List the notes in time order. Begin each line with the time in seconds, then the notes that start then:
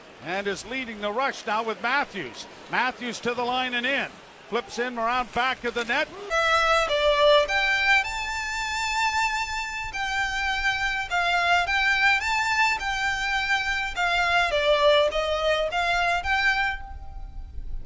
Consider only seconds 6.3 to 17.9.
6.30 E5
6.88 D5
7.48 G5
8.04 A5
9.93 G5
11.10 F5
11.66 G5
12.20 A5
12.79 G5
13.95 F5
14.51 D5
15.11 D#5
15.71 F5
16.23 G5